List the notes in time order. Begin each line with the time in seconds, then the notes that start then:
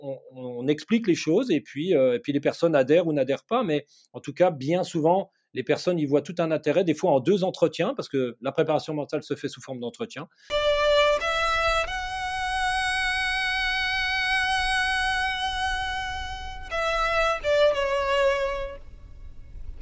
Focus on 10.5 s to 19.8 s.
10.50 D5
11.20 E5
11.87 F#5
16.70 E5
17.43 D5
17.73 C#5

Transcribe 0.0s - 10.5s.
explique les choses et puis, euh, et puis les personnes adhèrent ou n'adhèrent pas. Mais en tout cas, bien souvent, les personnes y voient tout un intérêt, des fois en deux entretiens, parce que la préparation mentale se fait sous forme d'entretien,